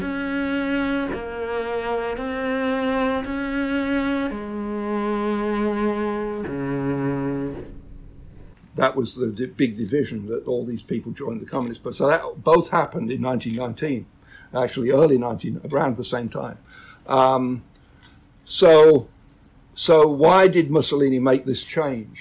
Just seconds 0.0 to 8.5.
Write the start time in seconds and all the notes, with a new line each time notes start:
0.00 C#4
1.12 A#3
2.17 C4
3.24 C#4
4.30 G#3
6.46 C#3